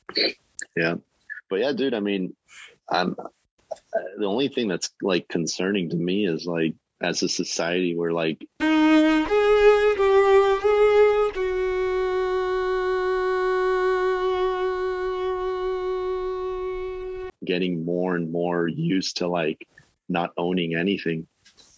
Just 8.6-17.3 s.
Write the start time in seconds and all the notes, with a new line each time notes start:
8.60 D#4
9.28 G#4
9.96 G4
10.61 G#4
11.35 F#4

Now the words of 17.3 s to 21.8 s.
getting more and more used to like not owning anything.